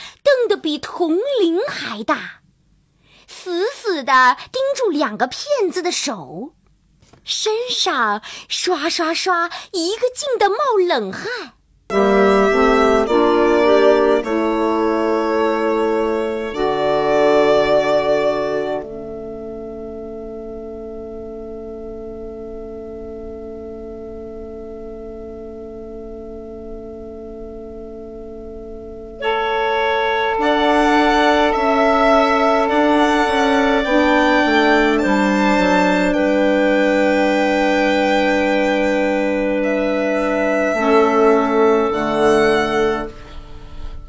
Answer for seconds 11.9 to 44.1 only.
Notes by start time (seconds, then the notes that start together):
11.90 G3 A#3 G4 E5
12.50 A3 C4
13.06 A#3 D4 F4 D5
13.64 G4
14.22 A3 E4 A4 C#5
16.52 D3 F#4 D5
18.82 A3 C#4 E5
29.20 A4 C#5
30.37 D4 D5 F#5
31.52 C#4 E5
32.68 D4 D5 F#5
33.26 C#4
33.84 B3 D4 G5
34.45 A3
34.98 C5 A5
35.04 G3
35.58 F#3
36.13 G3 B4 G5
39.63 E5
40.73 A3 C#4 A4
41.90 D3 A3 F#5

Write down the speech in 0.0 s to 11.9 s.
瞪得比铜铃还大，死死的盯住两个骗子的手，身上刷刷刷一个劲的冒冷汗，